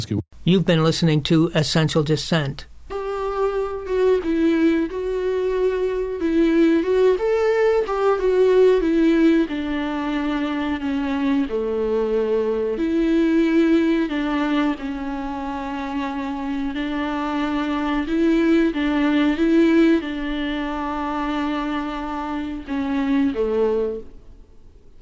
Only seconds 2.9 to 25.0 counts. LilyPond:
\new Staff \with { instrumentName = "viola" } { \time 4/4 \tempo 4 = 91 g'4. fis'8 e'4 fis'4~ | fis'4 e'4 fis'8 a'4 g'8 | fis'4 e'4 d'2 | cis'4 a2 e'4~ |
e'4 d'4 cis'2~ | cis'4 d'2 e'4 | d'4 e'4 d'2~ | d'2 cis'4 a4 | }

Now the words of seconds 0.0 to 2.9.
coup. You've been listening to Essential Dissent.